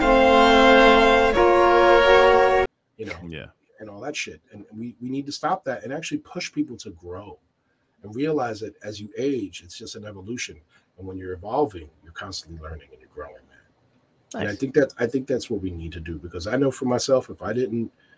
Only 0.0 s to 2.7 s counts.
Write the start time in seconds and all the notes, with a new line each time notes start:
0.00 A3 C4 C5 F5
1.32 A#3 F4 A#4 C#5
2.02 F#4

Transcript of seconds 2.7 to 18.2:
you know Yeah. and all that shit and we, we need to stop that and actually push people to grow and realize that as you age it's just an evolution and when you're evolving you're constantly learning and man and i think that i think that's what we need to do because i know for myself if i didn't